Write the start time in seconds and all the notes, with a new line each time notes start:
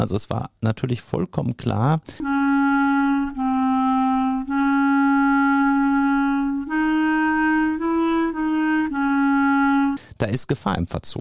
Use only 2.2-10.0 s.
2.20 C#4
3.34 C4
4.45 C#4
6.66 D#4
7.78 E4
8.32 D#4
8.90 C#4